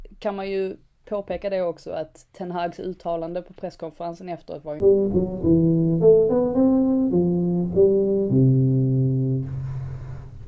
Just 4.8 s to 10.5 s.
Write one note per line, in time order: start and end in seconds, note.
4.80 5.09 G3
5.13 5.42 F#3
5.43 6.00 E3
6.00 6.29 A3
6.29 6.54 B3
6.54 7.11 C4
7.11 7.68 F3
7.74 8.30 G3
8.30 9.45 C3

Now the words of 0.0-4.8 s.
kan man ju påpeka det också att Ten Hags uttalande på presskonferensen efteråt var ju